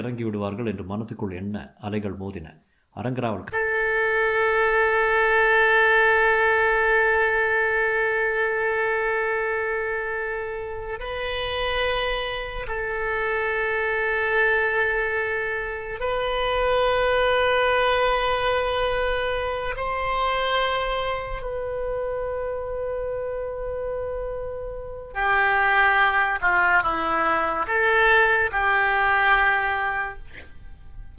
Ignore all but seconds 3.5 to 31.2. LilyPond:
\new Staff \with { instrumentName = "oboe" } { \time 4/4 \tempo 4 = 72 a'1~ | a'1~ | a'4 b'2 a'4~ | a'2. b'4~ |
b'2.~ b'8 c''8~ | c''4. b'2~ b'8~ | b'2 g'4. f'8 | e'4 a'4 g'2 | }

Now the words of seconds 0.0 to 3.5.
இறங்கி விடுவார்கள் என்று மனத்துக்குள் என்ன அலைகள் மோதின. அரங்கரா அவள்